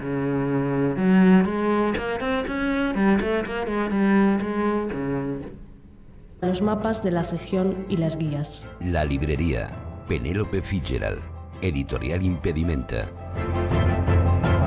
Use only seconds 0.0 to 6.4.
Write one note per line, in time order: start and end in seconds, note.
0.00 0.96 C#3
0.96 1.45 F#3
1.45 1.94 G#3
1.97 2.20 A#3
2.20 2.44 C4
2.47 2.94 C#4
2.94 3.19 G3
3.20 3.45 A3
3.45 3.66 A#3
3.66 3.90 G#3
3.90 4.39 G3
4.40 4.90 G#3
4.92 5.41 C#3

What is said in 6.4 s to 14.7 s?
los mapas de la región y las guías. La librería, Penélope Fitzgerald, editorial Impedimenta.